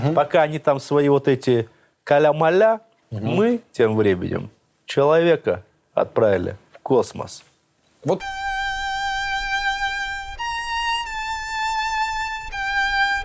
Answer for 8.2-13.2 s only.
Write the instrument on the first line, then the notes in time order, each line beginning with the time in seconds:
violin
8.20 G5
10.37 A#5
11.06 A5
12.51 G5